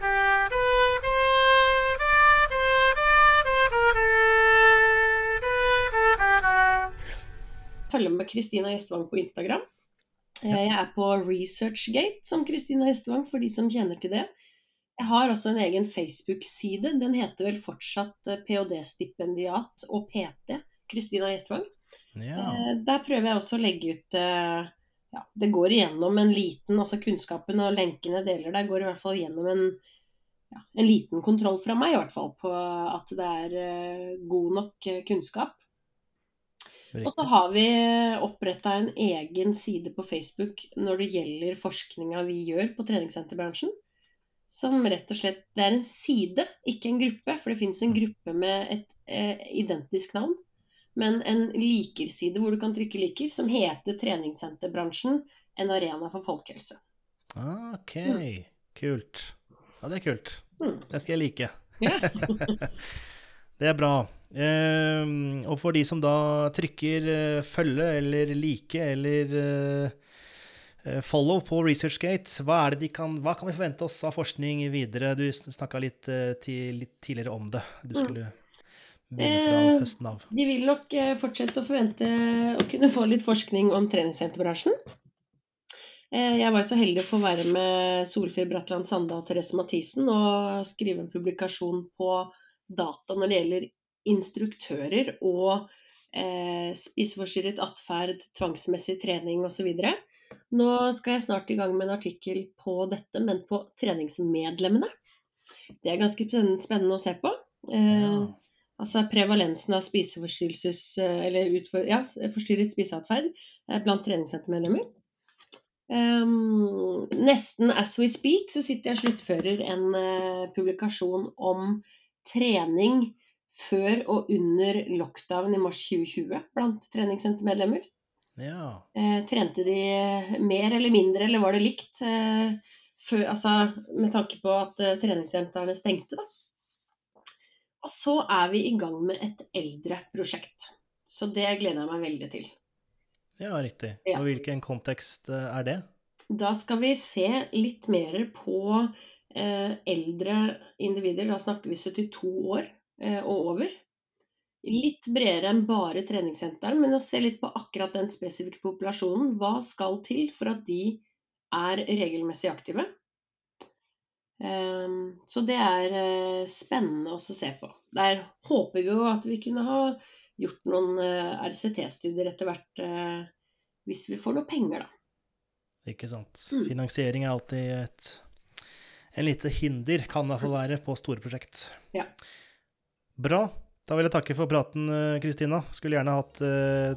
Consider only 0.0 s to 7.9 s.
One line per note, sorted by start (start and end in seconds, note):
0.00 0.49 G4
0.50 0.99 B4
1.02 1.98 C5
1.98 2.47 D5
2.50 2.95 C5
2.95 3.44 D5
3.44 3.69 C5
3.71 3.93 A#4
3.93 5.41 A4
5.41 5.90 B4
5.92 6.16 A4
6.18 6.41 G4
6.41 6.90 F#4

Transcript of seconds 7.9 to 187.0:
følge med Kristina Gjestvang på Instagram. Jeg er på ResearchGate som Kristina Hestevang, for de som kjenner til det. Jeg har også en egen Facebook-side. Den heter vel fortsatt ph.d.-stipendiat og PT, Kristina Gjestvang. Ja. Eh, der prøver jeg også å legge ut eh, ja, Det går igjennom en liten altså Kunnskapen og lenkene deler der går i hvert fall gjennom en, ja, en liten kontroll fra meg i hvert fall på at det er god nok kunnskap. Riktig. Og så har vi oppretta en egen side på Facebook når det gjelder forskninga vi gjør på treningssenterbransjen som rett og slett Det er en side, ikke en gruppe. For det finnes en gruppe med et eh, identisk navn. Men en likerside hvor du kan trykke liker, som heter Treningssenterbransjen en arena for folkehelse. Ok, mm. kult. Ja, det er kult. Mm. Det skal jeg like. Ja. det er bra. Eh, og for de som da trykker uh, følge eller like eller uh, Eh, follow på ResearchGate. Hva, kan, hva kan vi forvente oss av forskning videre? Du snakka litt, eh, litt tidligere om det. Du Mm. skulle begynne fra Eh, høsten av. De vil nok eh, fortsette å forvente å kunne få litt forskning om treningssenterbransjen. Eh, Jeg var så heldig å få være med Solfrid Bratland Sande og Therese Mathisen og skrive en publikasjon på data når det gjelder instruktører og eh, spiseforstyrret atferd, tvangsmessig trening osv. Nå skal jeg snart i gang med en artikkel på dette, men på treningsmedlemmene. Det er ganske spennende, å se på. Eh, Ja. Altså prevalensen av spiseforstyrrelses... Eller utfor, ja, forstyrret spiseatferd eh, blant treningssentermedlemmer. Um, nesten as we speak så sitter jeg og sluttfører en uh, publikasjon om trening før og under lockdown i mars 2020 blant treningssentermedlemmer. ja. Eh, trente de mer eller mindre, eller var det likt? Eh, før, altså, med tanke på at eh, treningssentrene stengte, da. Og så er vi i gang med et eldre prosjekt. Så det gleder jeg meg veldig til. Ja, riktig. Ja. Og hvilken kontekst eh, er det? Da skal vi se litt mer på eh, eldre individer. Da snakker vi 72 år og over. Litt bredere enn bare treningssenteren, men å se litt på akkurat den spesifikke populasjonen. Hva skal til for at de er regelmessig aktive? Ehm, så det er eh, spennende å se på. Der håper vi jo at vi kunne ha gjort noen eh, RCT-studier etter hvert, eh, hvis vi får noe penger, da. Ikke sant. Mm. Finansiering er alltid et en lite hinder, kan det iallfall være, på store prosjekt. Ja. Bra. Da vil jeg takke for praten, eh, Kristina. Skulle gjerne hatt eh,